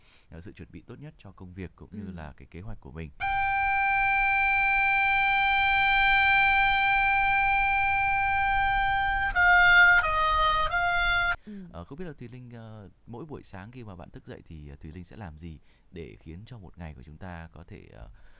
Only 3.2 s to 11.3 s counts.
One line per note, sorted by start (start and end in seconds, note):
3.20 9.34 G5
9.34 10.02 F5
10.02 10.69 D#5
10.69 11.35 F5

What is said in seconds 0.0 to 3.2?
uh, sự chuẩn bị tốt nhất cho công việc cũng ừ. như là cái kế hoạch của mình.